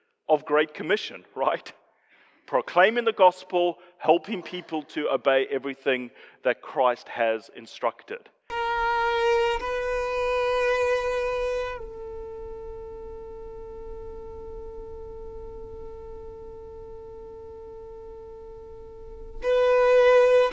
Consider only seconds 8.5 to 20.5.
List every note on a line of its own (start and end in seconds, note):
8.50 9.59 A#4
9.60 11.77 B4
11.77 19.41 A4
19.42 20.51 B4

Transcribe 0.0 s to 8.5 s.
of Great Commission, right? Proclaiming the gospel, helping people to obey everything that Christ has instructed.